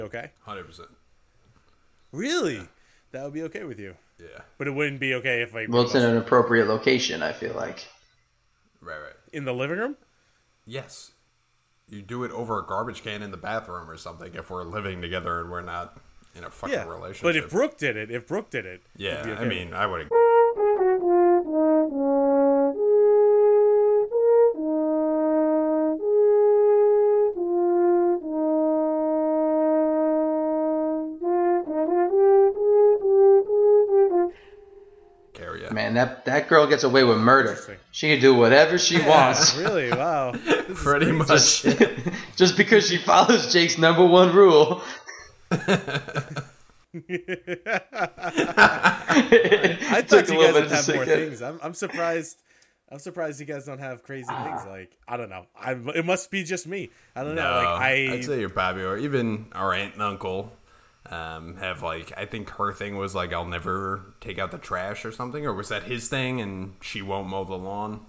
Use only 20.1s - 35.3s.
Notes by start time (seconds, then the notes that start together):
20.11 A#4
20.56 G#4
20.77 F#4
20.99 F4
21.44 D#4
21.88 C#4
22.74 G#4
24.10 A#4
24.54 D#4
25.99 G#4
27.35 F4
28.21 D#4
31.21 F4
31.66 D#4
31.87 F4
32.09 G4
32.54 G#4
33.00 G4
33.45 G#4
33.87 G4
34.09 F4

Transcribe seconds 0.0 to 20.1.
okay? hundred percent, Really? That would be okay with you. yeah, But it wouldn't be okay if like Well, it's in an appropriate location. I feel like. Right, right, in the living room. yes. You do it over a garbage can in the bathroom or something if we're living together and we're not in a fucking Yeah, relationship. but if Brooke did it, if Brooke did it, yeah, okay I mean, I wouldn't